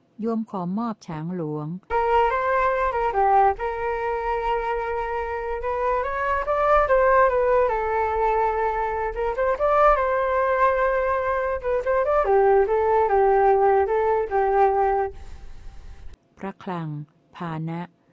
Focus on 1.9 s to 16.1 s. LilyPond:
\new Staff \with { instrumentName = "flute" } { \time 4/4 \tempo 4 = 145 ais'4 c''4. ais'8 g'4 | ais'1~ | ais'4 b'4 cis''4 d''4 | c''4 b'4 a'2~ |
a'4. ais'8 c''8 d''4 c''8~ | c''2.~ c''8 b'8 | c''8 d''8 g'4 a'4 g'4~ | g'4 a'4 g'2 | }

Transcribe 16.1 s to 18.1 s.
พระคลังพานะ